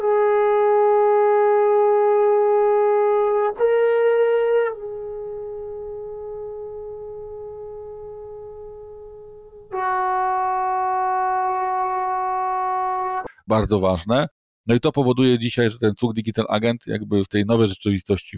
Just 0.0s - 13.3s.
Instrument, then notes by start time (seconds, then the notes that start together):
trombone
0.00 G#4
3.58 A#4
4.73 G#4
9.72 F#4